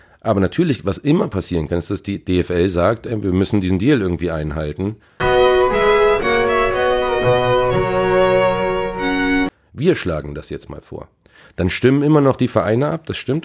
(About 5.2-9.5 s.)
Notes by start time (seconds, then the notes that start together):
5.20 B3 F#4 B4 D#5
5.70 G#3 G#4 E5
6.21 A#3 F#4 C#5 F#5
6.48 E5
6.72 B3 D#5
7.00 B4
7.07 A#4
7.22 B2 B4
7.69 F#3 A#4 C#5
8.98 C#4 F#5